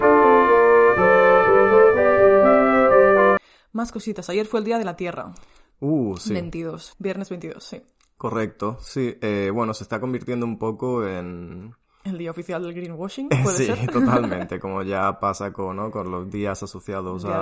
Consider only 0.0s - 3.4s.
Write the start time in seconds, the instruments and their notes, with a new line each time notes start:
0.00 tuba D4, trombone F4, horn A4, trumpet D5
0.22 tuba C4
0.46 tuba A#3, horn A#4
0.96 tuba F#3, trombone A4, horn C5
1.45 tuba G3, horn B4
1.69 tuba A3, horn C5
1.93 tuba B3, trombone G4, horn D5
2.18 tuba G3
2.41 tuba C4, trumpet E5
2.68 horn C5
2.90 tuba G3, trumpet D5
3.13 trombone F4, horn B4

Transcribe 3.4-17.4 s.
Más cositas. Ayer fue el Día de la Tierra. Uh, sí. 22. Viernes 22, sí. Correcto, sí. Eh, bueno, se está convirtiendo un poco en... El día oficial del greenwashing, puede sí, ser. totalmente, como ya pasa con, ¿no? con los días asociados Día a...